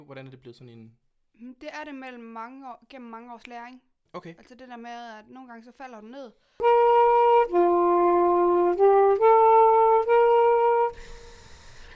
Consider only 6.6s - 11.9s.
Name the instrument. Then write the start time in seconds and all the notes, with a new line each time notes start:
saxophone
6.60 A#4
7.47 F4
8.75 G4
9.18 A4
10.05 A#4